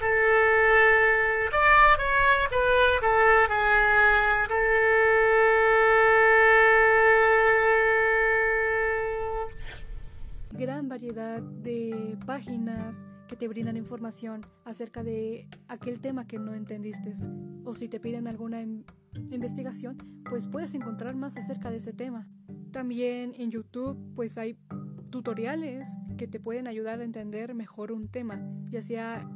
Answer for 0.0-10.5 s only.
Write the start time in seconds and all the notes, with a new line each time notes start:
0.00 A4
1.52 D5
1.98 C#5
2.51 B4
3.01 A4
3.49 G#4
4.49 A4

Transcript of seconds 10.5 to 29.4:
gran variedad de páginas que te brindan información acerca de aquel tema que no entendiste. O si te piden alguna investigación, pues puedes encontrar más acerca de ese tema. También en YouTube, pues hay tutoriales que te pueden ayudar a entender mejor un tema, ya sea